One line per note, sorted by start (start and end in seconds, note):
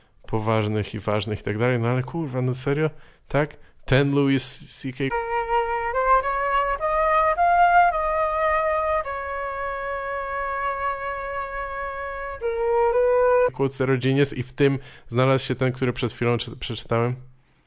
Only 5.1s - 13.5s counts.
5.10 5.93 A#4
5.93 6.21 C5
6.22 6.78 C#5
6.79 7.35 D#5
7.36 7.91 F5
7.91 9.03 D#5
9.04 12.40 C#5
12.41 12.92 A#4
12.92 13.48 B4